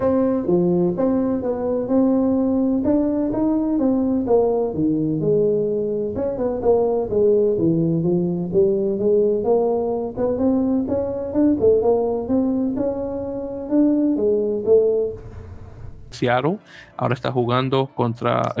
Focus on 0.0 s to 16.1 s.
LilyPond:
\new Staff \with { instrumentName = "tuba" } { \time 4/4 \tempo 4 = 127 c'4 f4 c'4 b4 | c'2 d'4 dis'4 | c'4 ais4 dis4 gis4~ | gis4 cis'8 b8 ais4 gis4 |
e4 f4 g4 gis4 | ais4. b8 c'4 cis'4 | d'8 a8 ais4 c'4 cis'4~ | cis'4 d'4 gis4 a4 | }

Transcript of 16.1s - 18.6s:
Seattle, ahora está jugando contra,